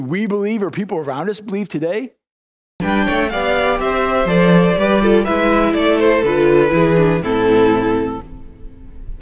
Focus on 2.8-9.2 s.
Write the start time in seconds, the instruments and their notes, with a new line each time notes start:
2.80 cello G3, viola D4, violin B4 G5
3.05 cello A3, violin C#5
3.29 cello B3, viola G4, violin D5 F5
3.79 cello C4, violin C5 E5
4.25 cello F3, viola A4, violin D5
4.77 cello G3, viola G4, violin B4
5.02 viola F4, violin A4
5.24 cello G#3, viola E4, violin B4 E5
5.73 cello A3, violin A4 D5
5.98 violin C5
6.23 cello D3, viola F4, violin B4
6.69 cello E3, viola E4, violin G#4
6.97 viola D4
7.21 cello A2, viola C4, violin E4 A4